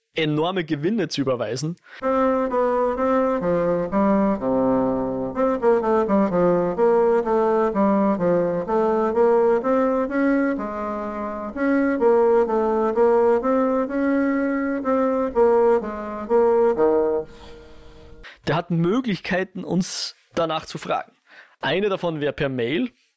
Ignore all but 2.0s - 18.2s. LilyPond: \new Staff \with { instrumentName = "bassoon" } { \time 4/4 \tempo 4 = 126 c'4 b4 c'4 f4 | g4 c2 c'8 ais8 | a8 g8 f4 ais4 a4 | g4 f4 a4 ais4 |
c'4 cis'4 gis2 | cis'4 ais4 a4 ais4 | c'4 cis'2 c'4 | ais4 gis4 ais4 dis4 | }